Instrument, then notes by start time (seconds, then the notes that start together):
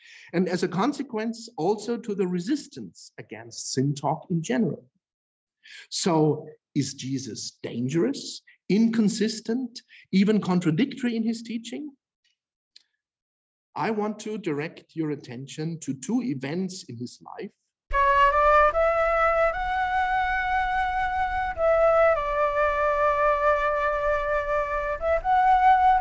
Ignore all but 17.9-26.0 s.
flute
17.92 C#5
18.31 D5
18.73 E5
19.52 F#5
21.56 E5
22.15 D5
24.99 E5
25.21 F#5